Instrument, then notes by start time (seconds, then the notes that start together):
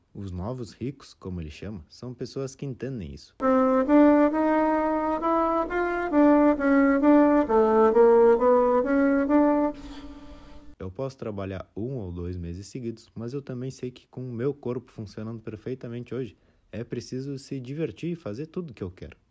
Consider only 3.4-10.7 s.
bassoon
3.40 C4
3.86 D4
4.31 D#4
5.21 E4
5.69 F4
6.11 D4
6.57 C#4
7.00 D4
7.47 A3
7.93 A#3
8.37 B3
8.83 C#4
9.27 D4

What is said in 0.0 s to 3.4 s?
Os novos ricos, como ele chama, são pessoas que entendem isso.